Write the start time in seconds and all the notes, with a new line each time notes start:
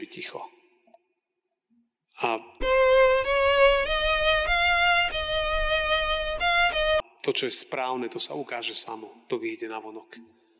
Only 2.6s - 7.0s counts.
2.61 C5
3.24 C#5
3.85 D#5
4.47 F5
5.11 D#5
6.40 F5
6.72 D#5